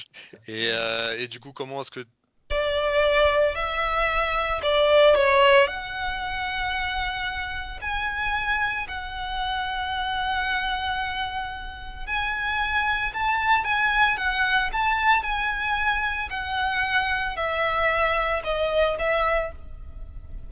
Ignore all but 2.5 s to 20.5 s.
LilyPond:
\new Staff \with { instrumentName = "violin" } { \time 4/4 \tempo 4 = 113 d''2 e''2 | d''4 cis''4 fis''2~ | fis''2 gis''2 | fis''1~ |
fis''2 gis''2 | a''4 gis''4 fis''4 a''4 | gis''2 fis''2 | e''2 dis''4 e''4 | }